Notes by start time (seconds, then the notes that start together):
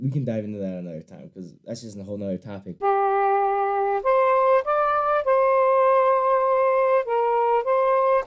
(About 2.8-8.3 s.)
2.81 G4
4.03 C5
4.64 D5
5.24 C5
7.04 A#4
7.63 C5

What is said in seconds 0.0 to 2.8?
We can dive into that another time because that's just a whole nother topic.